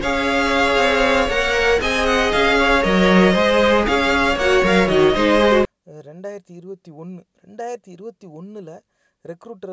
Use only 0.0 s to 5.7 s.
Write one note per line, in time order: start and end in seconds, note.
0.00 0.76 C#4
0.00 1.30 G#4
0.00 1.79 C#5
0.00 1.29 F5
0.76 1.28 C4
1.28 1.79 A#3
1.28 1.81 A#4
1.28 1.80 F#5
1.80 2.32 C4
1.80 2.82 G#4
1.80 2.57 D#5
1.80 2.06 G#5
2.06 2.31 F#5
2.31 2.84 C#4
2.31 2.83 F5
2.58 3.32 C#5
2.82 3.35 F#3
2.82 3.33 A#4
2.82 3.85 D#5
3.32 3.86 G#3
3.32 4.36 G#4
3.32 3.83 C5
3.86 4.35 C#4
3.86 5.14 C#5
3.86 4.37 F5
4.35 4.61 A#3
4.35 4.63 F#4
4.35 4.64 F#5
4.63 4.88 F#3
4.63 4.88 A#4
4.63 4.87 F5
4.87 5.14 D#3
4.87 5.14 F#4
4.87 5.64 D#5
5.14 5.65 G#3
5.14 5.39 D#4
5.14 5.65 C5
5.39 5.51 G#4
5.51 5.64 F#4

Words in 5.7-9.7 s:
ரெண்டாயிரத்தி இருபத்தி ஒன்று ரெண்டாயிரத்தி இருபத்தி ஒன்றில் ரெக்ரூட்டர்